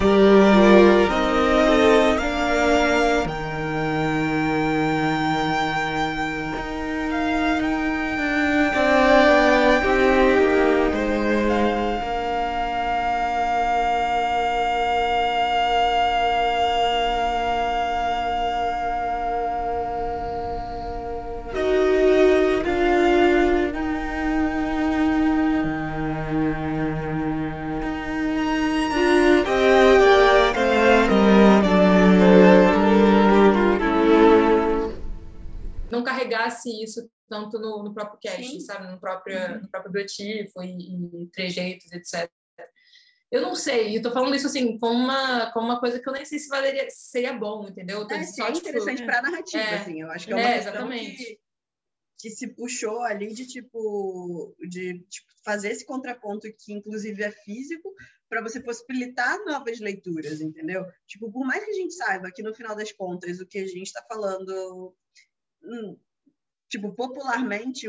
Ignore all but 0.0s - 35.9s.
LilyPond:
<<
  \new Staff \with { instrumentName = "violin" } { \time 4/4 \tempo 4 = 55 d''4 dis''4 f''4 g''4~ | g''2~ g''8 f''8 g''4~ | g''2~ g''8 f''4.~ | f''1~ |
f''2.~ f''8. dis''16~ | dis''8. f''4 g''2~ g''16~ | g''2 ais''4 g''4 | f''8 dis''8 d''8 c''8 ais'4 a'4 | }
  \new Staff \with { instrumentName = "violin" } { \time 4/4 ais'4. a'8 ais'2~ | ais'1 | d''4 g'4 c''4 ais'4~ | ais'1~ |
ais'1~ | ais'1~ | ais'2. dis''8 d''8 | c''8 ais'8 a'4. g'16 f'16 e'4 | }
  \new Staff \with { instrumentName = "viola" } { \time 4/4 g'8 f'8 dis'4 d'4 dis'4~ | dis'1 | d'4 dis'2 d'4~ | d'1~ |
d'2.~ d'8. fis'16~ | fis'8. f'4 dis'2~ dis'16~ | dis'2~ dis'8 f'8 g'4 | c'4 d'2 cis'4 | }
  \new Staff \with { instrumentName = "cello" } { \time 4/4 g4 c'4 ais4 dis4~ | dis2 dis'4. d'8 | c'8 b8 c'8 ais8 gis4 ais4~ | ais1~ |
ais2.~ ais8. dis'16~ | dis'8. d'4 dis'4.~ dis'16 dis8~ | dis4. dis'4 d'8 c'8 ais8 | a8 g8 fis4 g4 a4 | }
>>